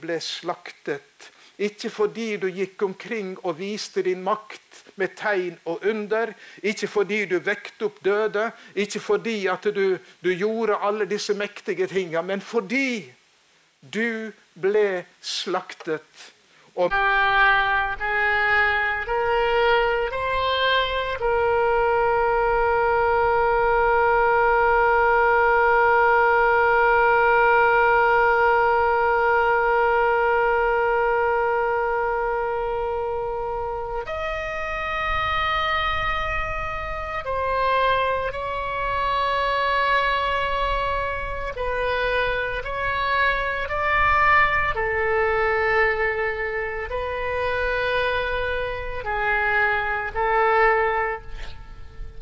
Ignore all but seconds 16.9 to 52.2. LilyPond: \new Staff \with { instrumentName = "oboe" } { \time 4/4 \tempo 4 = 56 g'4 gis'4 ais'4 c''4 | ais'1~ | ais'1~ | ais'1 |
dis''2. c''4 | cis''2. b'4 | cis''4 d''4 a'2 | b'2 gis'4 a'4 | }